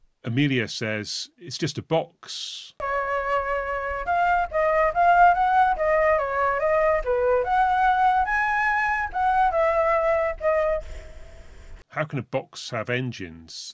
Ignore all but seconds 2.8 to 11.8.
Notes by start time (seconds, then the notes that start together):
2.80 C#5
4.05 F5
4.51 D#5
4.94 F5
5.34 F#5
5.76 D#5
6.18 C#5
6.59 D#5
7.04 B4
7.43 F#5
8.25 G#5
9.13 F#5
9.51 E5
10.40 D#5